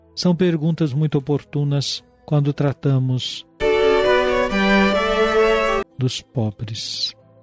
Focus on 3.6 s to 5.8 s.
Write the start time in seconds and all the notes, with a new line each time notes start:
3.60 D4 F#4 A4 D5
3.81 C#4
4.04 B3 B4
4.28 C#5
4.49 G3 B4 D5 G5
4.92 A3 A4 E5
5.36 C#5
5.66 G4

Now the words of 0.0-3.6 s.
São perguntas muito oportunas quando tratamos